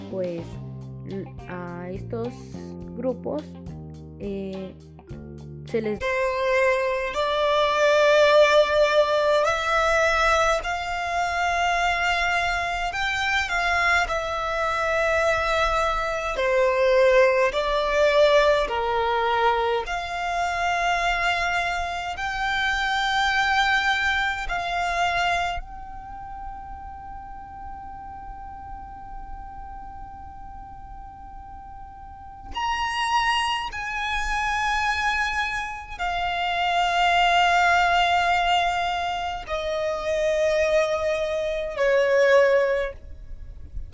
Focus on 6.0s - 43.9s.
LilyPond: \new Staff \with { instrumentName = "violin" } { \time 4/4 \tempo 4 = 52 c''4 d''2 e''4 | f''2 g''8 f''8 e''4~ | e''4 c''4 d''4 ais'4 | f''2 g''2 |
f''4 g''2.~ | g''2. ais''4 | gis''2 f''2~ | f''4 dis''2 cis''4 | }